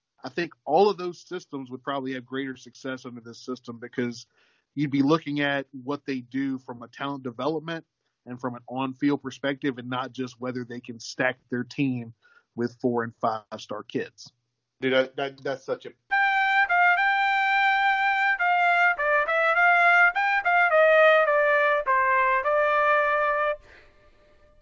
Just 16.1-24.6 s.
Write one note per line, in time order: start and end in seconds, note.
16.10 16.68 G5
16.68 16.96 F5
16.96 18.38 G5
18.38 18.96 F5
18.97 19.26 D5
19.26 19.55 E5
19.55 20.13 F5
20.14 20.43 G5
20.44 20.70 F5
20.70 21.26 D#5
21.26 21.84 D5
21.86 22.44 C5
22.44 23.59 D5